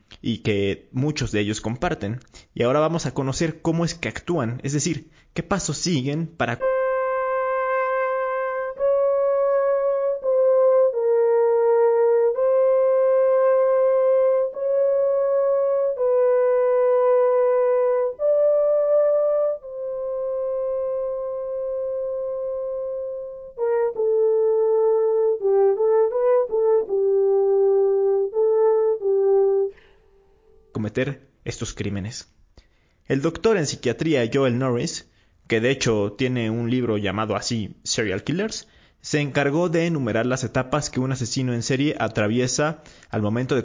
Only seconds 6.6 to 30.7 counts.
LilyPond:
\new Staff \with { instrumentName = "horn" } { \time 4/4 \tempo 4 = 83 c''2. cis''4~ | cis''4 c''4 ais'2 | c''2. cis''4~ | cis''4 b'2. |
d''2 c''2~ | c''2.~ c''8 ais'8 | a'2 g'8 a'8 b'8 a'8 | g'2 a'4 g'4 | }